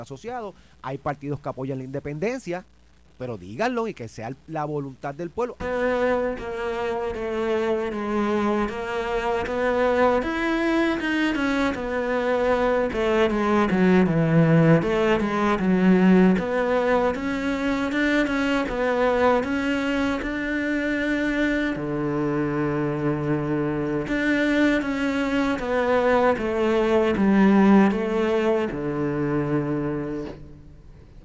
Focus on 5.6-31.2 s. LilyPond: \new Staff \with { instrumentName = "cello" } { \time 4/4 \tempo 4 = 78 b4 ais4 a4 gis4 | ais4 b4 e'4 dis'8 cis'8 | b4. a8 gis8 fis8 e4 | a8 gis8 fis4 b4 cis'4 |
d'8 cis'8 b4 cis'4 d'4~ | d'4 d2. | d'4 cis'4 b4 a4 | g4 a4 d2 | }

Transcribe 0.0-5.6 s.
Asociado, hay partidos que apoyan la independencia. Pero díganlo y que sea la voluntad del pueblo.